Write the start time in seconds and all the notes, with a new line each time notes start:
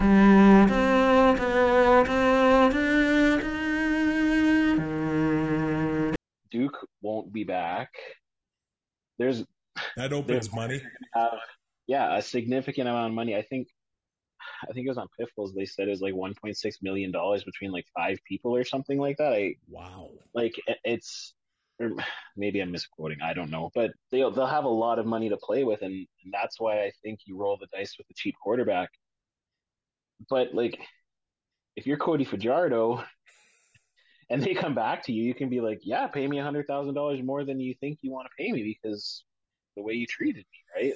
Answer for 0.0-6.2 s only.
0.00 G3
0.68 C4
1.38 B3
2.06 C4
2.71 D4
3.41 D#4
4.77 D#3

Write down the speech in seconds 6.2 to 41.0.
Duke won't be back. There's that opens money. Uh, yeah, a significant amount of money. I think I think it was on Piffles. They said it was like 1.6 million dollars between like five people or something like that. I wow, like it's or maybe I'm misquoting. I don't know, but they'll they'll have a lot of money to play with, and, and that's why I think you roll the dice with a cheap quarterback. But like, if you're Cody Fajardo and they come back to you, you can be like, yeah, pay me a hundred thousand dollars more than you think you want to pay me because the way you treated me, right?